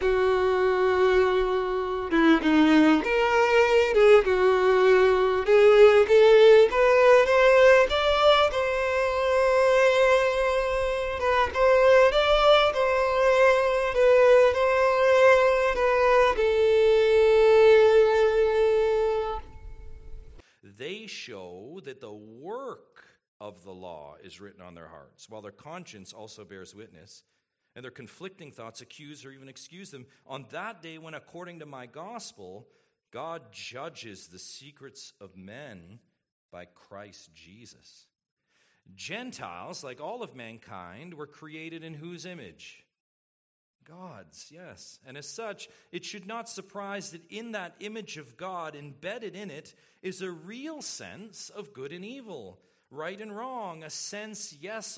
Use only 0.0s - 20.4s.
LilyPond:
\new Staff \with { instrumentName = "violin" } { \time 4/4 \tempo 4 = 99 fis'2.~ fis'8 e'8 | dis'4 ais'4. gis'8 fis'4~ | fis'4 gis'4 a'4 b'4 | c''4 d''4 c''2~ |
c''2~ c''8 b'8 c''4 | d''4 c''2 b'4 | c''2 b'4 a'4~ | a'1 | }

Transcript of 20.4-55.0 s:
They show that the work of the law is written on their hearts, while their conscience also bears witness and their conflicting thoughts accuse or even excuse them. On that day, when according to my gospel, God judges the secrets of men by Christ Jesus. Gentiles, like all of mankind, were created in whose image? God's, yes. And as such, it should not surprise that in that image of God, embedded in it, is a real sense of good and evil, right and wrong, a sense, yes,